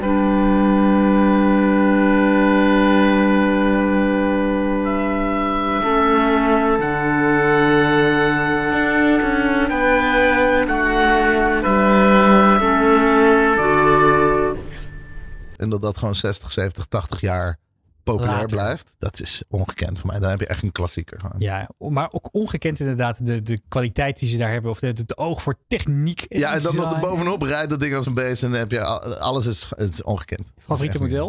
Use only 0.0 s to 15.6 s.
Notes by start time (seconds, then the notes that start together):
0.00 G3 D4 B4 G5
4.84 E5
5.82 A3 C#4 A4
6.78 D3 D4 F#5
8.71 D4
9.22 C#4
9.69 B3 B4 G5
10.67 A3 F#4 F#5
11.61 G3 B4 E5
12.59 A3 C#4 A4
13.57 D3 F#4 D5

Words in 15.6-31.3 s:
En dat dat gewoon 60, 70, 80 jaar populair Later. blijft. Dat is ongekend voor mij. Dan heb je echt een klassieker. gewoon. Ja, maar ook ongekend inderdaad de, de kwaliteit die ze daar hebben. Of de- het oog voor techniek. Ja, en dan nog design. erbovenop rijdt dat ding als een beest. En dan heb je al- alles is, het is ongekend. Favoriete model?